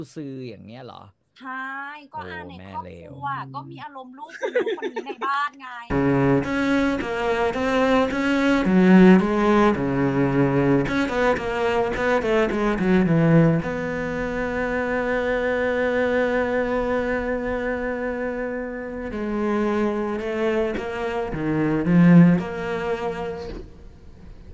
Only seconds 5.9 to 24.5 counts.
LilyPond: \new Staff \with { instrumentName = "cello" } { \time 4/4 \tempo 4 = 109 cis4 cis'4 ais4 c'4 | cis'4 fis4 gis4 cis4~ | cis4 cis'8 b8 ais4 b8 a8 | gis8 fis8 e4 b2~ |
b1~ | b1 | gis2 a4 ais4 | dis4 f4 ais2 | }